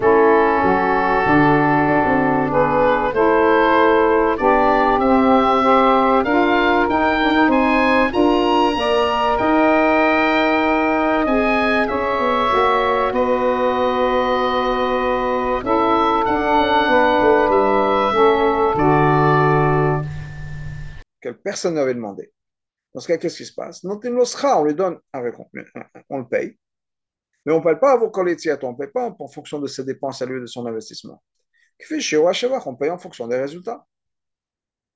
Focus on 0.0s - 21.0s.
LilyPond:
<<
  \new Staff \with { instrumentName = "oboe" } { \time 4/4 \tempo 4 = 96 a'1 | b'4 c''2 d''4 | e''2 f''4 g''4 | gis''4 ais''2 g''4~ |
g''2 gis''4 e''4~ | e''4 dis''2.~ | dis''4 e''4 fis''2 | e''2 d''2 | }
  \new Staff \with { instrumentName = "saxophone" } { \time 4/4 e'4 fis'2. | gis'4 a'2 g'4~ | g'4 c''4 ais'2 | c''4 ais'4 d''4 dis''4~ |
dis''2. cis''4~ | cis''4 b'2.~ | b'4 a'2 b'4~ | b'4 a'2. | }
  \new Staff \with { instrumentName = "saxophone" } { \time 4/4 cis'2 d'2~ | d'4 e'2 d'4 | c'4 g'4 f'4 dis'8 d'16 dis'16~ | dis'4 f'4 ais'2~ |
ais'2 gis'2 | fis'1~ | fis'4 e'4 d'2~ | d'4 cis'4 fis'2 | }
  \new Staff \with { instrumentName = "tuba" } { \time 4/4 a4 fis4 d4 d'16 c'8. | b4 a2 b4 | c'2 d'4 dis'4 | c'4 d'4 ais4 dis'4~ |
dis'2 c'4 cis'8 b8 | ais4 b2.~ | b4 cis'4 d'8 cis'8 b8 a8 | g4 a4 d2 | }
>>